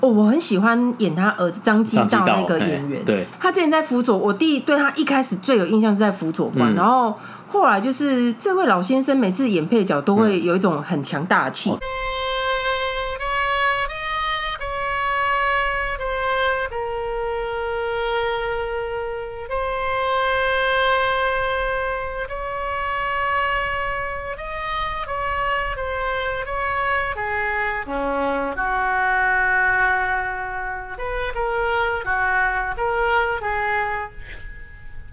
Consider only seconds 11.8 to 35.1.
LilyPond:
\new Staff \with { instrumentName = "oboe" } { \time 4/4 \tempo 4 = 86 c''2 cis''4 dis''4 | cis''2 c''4 ais'4~ | ais'2. c''4~ | c''2. cis''4~ |
cis''2 dis''4 cis''4 | c''4 cis''4 gis'4 cis'4 | fis'2.~ fis'8 b'8 | ais'4 fis'4 ais'4 gis'4 | }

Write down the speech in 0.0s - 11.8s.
哦，我很喜欢演他儿子张基道那个演员。对，他之前在辅佐，我弟对他一开始最有印象是在辅佐官，然后后来就是这位老先生每次演配角都会有一种很强大的气场。